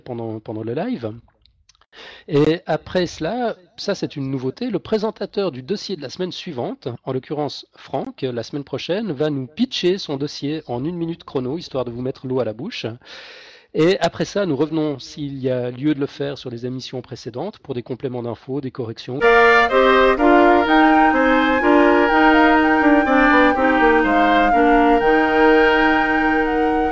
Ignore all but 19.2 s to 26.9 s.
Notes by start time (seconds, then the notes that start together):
19.20 A#3 A#4 D5 F5
19.68 C4 G4 C5 D#5
20.17 D4 F4 A#4 F5
20.64 D#4 G5
21.12 C4 C5 G#5
21.59 D4 F4 A#4
22.09 D#4 G5
22.33 F5
22.62 G5
22.81 D4
23.05 C4 D4 D5
23.30 B3
23.54 C4 D#4 G4
23.79 A#3
24.03 G#3 C5 F5
24.52 A#3 D4 A#4
24.99 D#3 D#4 G5
26.44 F#5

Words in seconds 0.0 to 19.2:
pendant le live. Et après cela, ça c'est une nouveauté, le présentateur du dossier de la semaine suivante, en l'occurrence Franck, la semaine prochaine, va nous pitcher son dossier en une minute chrono, histoire de vous mettre l'eau à la bouche. Et après ça, nous revenons, s'il y a lieu de le faire, sur les émissions précédentes pour des compléments d'infos, des corrections